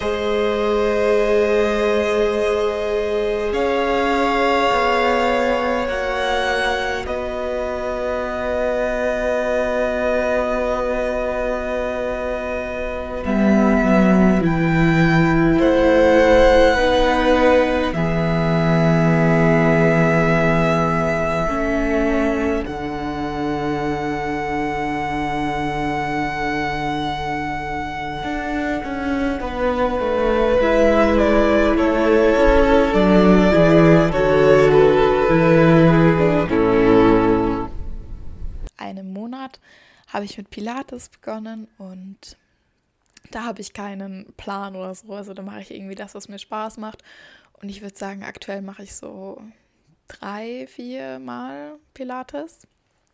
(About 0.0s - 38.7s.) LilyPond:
<<
  \new Staff \with { instrumentName = "violin" } { \time 4/4 \tempo 4 = 51 dis''2. f''4~ | f''4 fis''4 dis''2~ | dis''2.~ dis''16 e''8.~ | e''16 g''4 fis''2 e''8.~ |
e''2.~ e''16 fis''8.~ | fis''1~ | fis''2 e''8 d''8 cis''4 | d''4 cis''8 b'4. a'4 | }
  \new Staff \with { instrumentName = "violin" } { \time 4/4 c''2. cis''4~ | cis''2 b'2~ | b'1~ | b'4~ b'16 c''4 b'4 gis'8.~ |
gis'2~ gis'16 a'4.~ a'16~ | a'1~ | a'4 b'2 a'4~ | a'8 gis'8 a'4. gis'8 e'4 | }
  \new Staff \with { instrumentName = "viola" } { \time 4/4 gis'1~ | gis'4 fis'2.~ | fis'2.~ fis'16 b8.~ | b16 e'2 dis'4 b8.~ |
b2~ b16 cis'4 d'8.~ | d'1~ | d'2 e'2 | d'8 e'8 fis'4 e'8. d'16 cis'4 | }
  \new Staff \with { instrumentName = "cello" } { \time 4/4 gis2. cis'4 | b4 ais4 b2~ | b2.~ b16 g8 fis16~ | fis16 e4 a4 b4 e8.~ |
e2~ e16 a4 d8.~ | d1 | d'8 cis'8 b8 a8 gis4 a8 cis'8 | fis8 e8 d4 e4 a,4 | }
>>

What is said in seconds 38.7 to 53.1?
einem Monat, habe ich mit Pilates begonnen und da habe ich keinen Plan oder so. Also da mache ich irgendwie das, was mir Spaß macht. Und ich würde sagen, aktuell mache ich so drei, vier Mal Pilates.